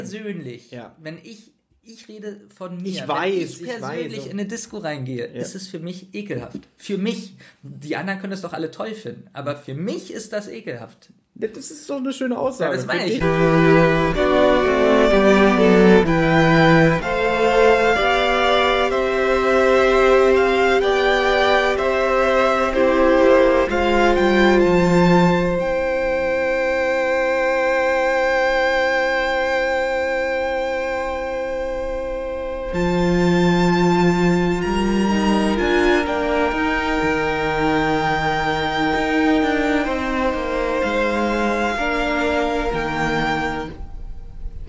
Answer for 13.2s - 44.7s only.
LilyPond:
<<
  \new Staff \with { instrumentName = "violin" } { \time 4/4 \tempo 4 = 63 b'4 d''2 g''4 | f''2 e''4. f''8 | g''4 e''4 c''4 f''8 g''8 | a''4 g''2.~ |
g''1~ | g''8 a''2 ais''4 gis''8 | g''1~ | g''4 f''2 g''4 | }
  \new Staff \with { instrumentName = "violin" } { \time 4/4 g'4 fis'4 g'8 a'8 b'4 | c''4 d''4 c''2 | d''4 c''4 g'4 c''4~ | c''1~ |
c''1~ | c''2~ c''8 ais'4.~ | ais'1 | c''2 ais'2 | }
  \new Staff \with { instrumentName = "viola" } { \time 4/4 e'4 d'8 c'8 b4 e'4 | a'4 g'2.~ | g'2 e'4 f'4~ | f'4 e'2.~ |
e'1~ | e'8 f'2~ f'8 dis'8 f'8 | d'8 dis'2.~ dis'8~ | dis'2 d'4 ais4 | }
  \new Staff \with { instrumentName = "cello" } { \time 4/4 e4 b8 a8 g8 fis8 e4 | a4 b4 c'2 | b4 c'4. ais8 gis8 g8 | f4 c'2.~ |
c'1~ | c'8 f2 g4 d'8 | ais8 dis'8 dis2 dis'8 d'8 | c'8 ais8 gis4 ais4 dis4 | }
>>